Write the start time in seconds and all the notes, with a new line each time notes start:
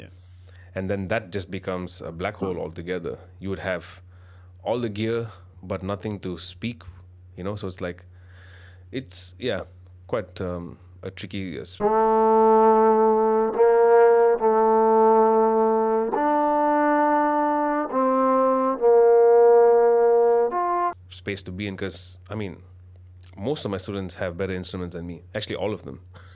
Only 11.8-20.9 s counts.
11.80 A3
13.55 A#3
14.38 A3
16.14 D4
17.91 C4
18.78 A#3
20.50 F4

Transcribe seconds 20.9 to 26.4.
space to be in because i mean most of my students have better instruments than me actually all of them